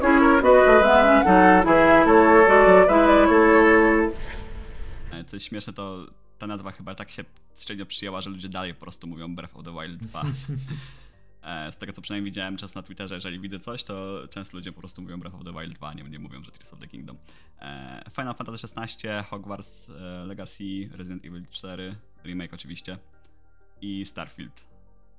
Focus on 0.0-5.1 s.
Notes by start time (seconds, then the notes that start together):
0.00 C#4 E4 G#4 C#5
0.21 A#4
0.40 B3 F#4 B4 D#5
0.66 A3
0.80 G#3 B3 E5
1.03 C#4
1.21 F#3 D#4 A4 F#5
1.61 E3 E4 G#4 E5
2.04 A3 A4 C#5
2.46 G#3 F#4 D5
2.65 F#3
2.87 G#3 E4 B4 E5
3.07 D5
3.25 A3 A4 C#5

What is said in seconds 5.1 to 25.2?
E, co jest śmieszne, to ta nazwa chyba tak się średnio przyjęła, że ludzie dalej po prostu mówią Breath of the Wild 2. E, z tego co przynajmniej widziałem często na Twitterze, jeżeli widzę coś, to często ludzie po prostu mówią Breath of the Wild 2, nie, nie mówią, że Tears of the Kingdom. E, Final Fantasy XVI, Hogwarts e, Legacy, Resident Evil 4, remake oczywiście i Starfield.